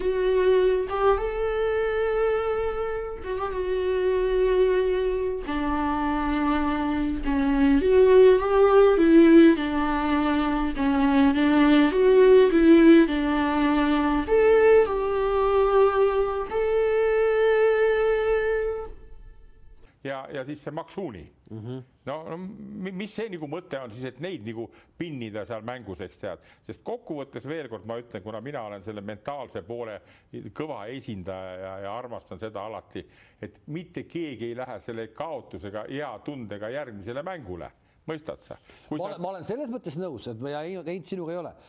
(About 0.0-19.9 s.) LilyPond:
\new Staff \with { instrumentName = "viola" } { \time 4/4 \tempo 4 = 102 fis'4. g'8 a'2~ | a'4. fis'16 g'16 fis'2~ | fis'4~ fis'16 d'2~ d'8.~ | d'16 cis'4 fis'4 g'4 e'8.~ |
e'16 d'2 cis'4 d'8.~ | d'16 fis'4 e'4 d'4.~ d'16~ | d'16 a'4 g'2~ g'8. | a'1 | }